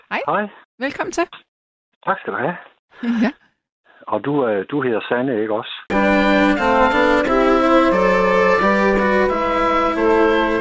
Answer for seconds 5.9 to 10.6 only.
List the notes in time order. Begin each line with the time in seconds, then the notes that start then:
5.90 G3 D4 B4 G5
6.55 A3 C4 A4 F5
6.92 B3 D4
7.23 C4 E4 G4 E5
7.59 C5
7.91 F#3 A4 D5
8.60 G3 G4 B4
8.99 F#4
9.29 G#3 E4 E5
9.95 A3 A4 C5